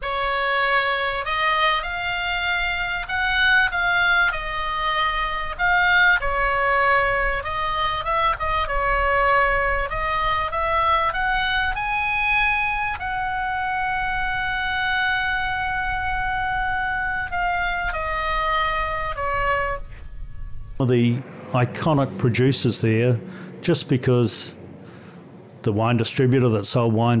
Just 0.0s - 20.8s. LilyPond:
\new Staff \with { instrumentName = "oboe" } { \time 4/4 \tempo 4 = 97 cis''2 dis''4 f''4~ | f''4 fis''4 f''4 dis''4~ | dis''4 f''4 cis''2 | dis''4 e''8 dis''8 cis''2 |
dis''4 e''4 fis''4 gis''4~ | gis''4 fis''2.~ | fis''1 | f''4 dis''2 cis''4 | }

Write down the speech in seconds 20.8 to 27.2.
of the iconic producers there just because the wine distributor that sold wine